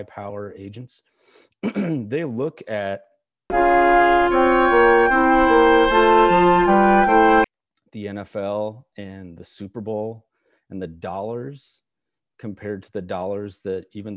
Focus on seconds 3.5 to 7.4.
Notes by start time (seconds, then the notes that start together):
3.50 C#3 F4 G#4 F5
4.30 C4 C#5 G5
4.70 A#3
5.09 C4 E4 C5
5.48 A#3
5.88 A3 F4 A5
6.28 F3
6.65 G3 B4 G5
7.06 A3 E4 C5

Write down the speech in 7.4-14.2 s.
the NFL and the Super Bowl and the dollars compared to the dollars that even